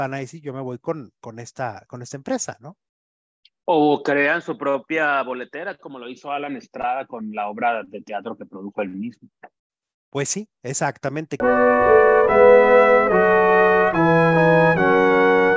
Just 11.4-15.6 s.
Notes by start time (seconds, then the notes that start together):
11.40 B3 F#4 B4 D5
11.86 A3
12.27 G#3 B3 E5
13.06 F#3 F#4 A4 D#5
13.92 E3 E4 B4 G#5
14.33 D#4
14.75 F#3 C#4 A#4 F#5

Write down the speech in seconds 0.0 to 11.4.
van a decir, yo me voy con, con, esta, con esta empresa, ¿no? O crean su propia boletera, como lo hizo Alan Estrada con la obra de teatro que produjo él mismo. Pues sí, exactamente,